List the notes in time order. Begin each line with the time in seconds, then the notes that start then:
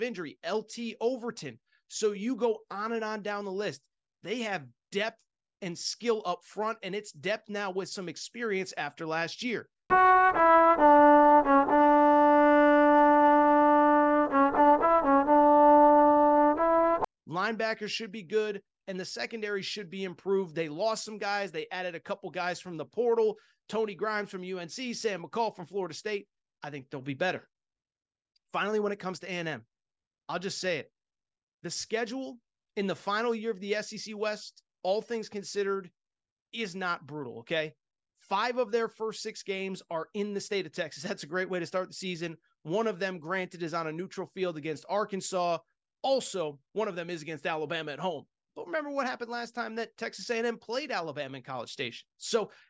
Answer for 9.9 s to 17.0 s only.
9.90 F#4
10.34 E4
10.78 D4
11.44 C#4
11.69 D4
14.30 C#4
14.56 D4
14.81 E4
15.03 C#4
15.25 D4
16.56 E4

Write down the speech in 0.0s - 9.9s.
injury. LT Overton. So you go on and on down the list. They have depth and skill up front, and it's depth now with some experience after last year.